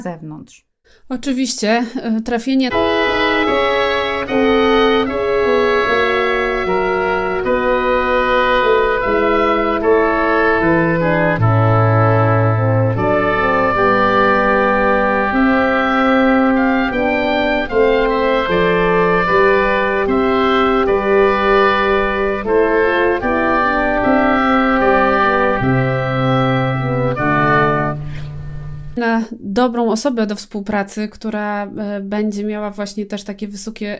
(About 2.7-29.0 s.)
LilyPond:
<<
  \new Staff \with { instrumentName = "oboe" } { \time 4/4 \tempo 4 = 76 e''2 fis''4 e''4~ | e''2 dis''2 | e''4 cis''4 b'4 a'4~ | a'4 d''2. |
e''4. f''8 g''4 f''8 e''8 | d''2 e''4 d''4~ | d''4 c''4 d''4 e''4 | d''4 e''2 d''4 | }
  \new Staff \with { instrumentName = "oboe" } { \time 4/4 b'4 cis''4 dis''4 cis''4~ | cis''4 ais'4 b'2~ | b'4 a'4. gis'8 e'4~ | e'4 a'4 g'2~ |
g'2. c''4~ | c''4 b'4 c''4 b'4~ | b'4 a'4 g'2~ | g'2. fis'4 | }
  \new Staff \with { instrumentName = "horn" } { \time 4/4 gis'2 a'4 gis'4 | fis'1 | e'2~ e'8 d'8 cis'4~ | cis'8 c'8 d'8 c'8 b2 |
c'2 d'4 c'4 | a'4 g'2.~ | g'4 e'8 f'8 e'8 d'4 c'8~ | c'8 b8 c'4. b8 a4 | }
  \new Staff \with { instrumentName = "tuba" } { \time 4/4 e'8 dis'8 cis'4 c'4 cis'8 b8 | ais4 fis4 b4. a8 | gis4 a4 e4 a,4~ | a,4 fis4 g2 |
c'2 b4 a4 | f4 g4 c'4 g4~ | g4 a4 b4 c'4 | g4 c2 d4 | }
>>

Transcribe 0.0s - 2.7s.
zewnątrz. Oczywiście, e, trafienie